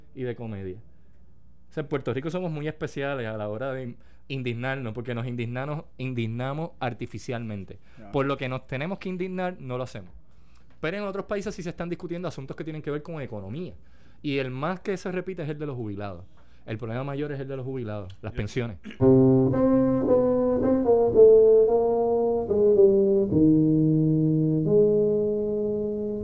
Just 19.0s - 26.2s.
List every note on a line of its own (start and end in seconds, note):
19.00 19.51 C3
19.52 20.06 C4
20.07 20.61 B3
20.62 20.85 C4
20.85 21.11 A#3
21.14 21.67 A3
21.67 22.48 A#3
22.48 22.75 G#3
22.75 23.28 G3
23.31 24.65 D#3
24.65 26.24 G#3